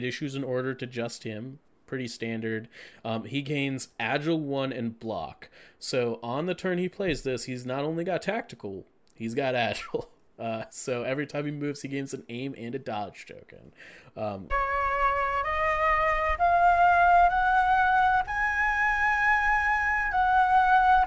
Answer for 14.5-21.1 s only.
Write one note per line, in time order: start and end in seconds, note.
14.50 15.43 C#5
15.43 16.37 D#5
16.38 17.29 F5
17.29 18.22 F#5
18.27 20.11 G#5
20.11 21.05 F#5